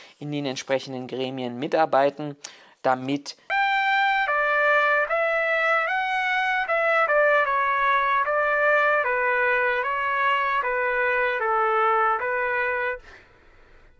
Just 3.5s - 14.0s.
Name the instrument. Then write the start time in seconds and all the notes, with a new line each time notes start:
trumpet
3.50 G5
4.27 D5
5.09 E5
5.87 F#5
6.68 E5
7.07 D5
7.45 C#5
8.25 D5
9.04 B4
9.83 C#5
10.63 B4
11.40 A4
12.19 B4